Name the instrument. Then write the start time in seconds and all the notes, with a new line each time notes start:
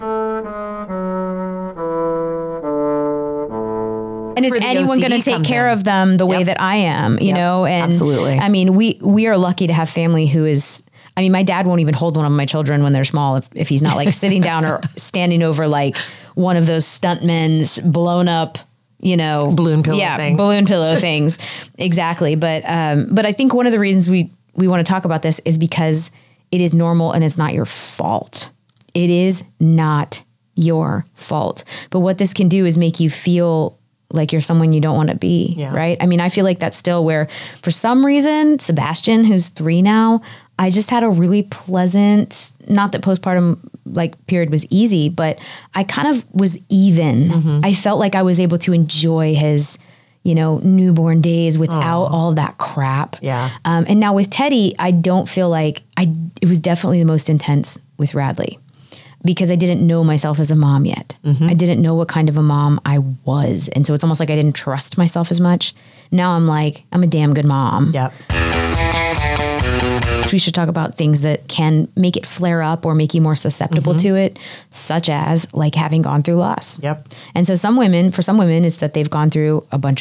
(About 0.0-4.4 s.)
bassoon
0.00 A3
0.43 G#3
0.87 F#3
1.75 E3
2.61 D3
3.47 A2